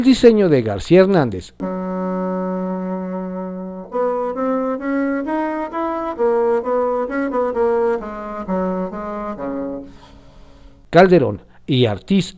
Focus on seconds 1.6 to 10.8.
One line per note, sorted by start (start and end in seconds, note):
1.60 3.87 F#3
3.91 4.34 B3
4.34 4.78 C4
4.78 5.24 C#4
5.25 5.70 D#4
5.71 6.16 E4
6.17 6.62 A#3
6.62 7.08 B3
7.08 7.30 C#4
7.30 7.53 B3
7.53 7.99 A#3
7.99 8.45 G#3
8.47 8.90 F#3
8.90 9.36 G#3
9.36 9.81 C#3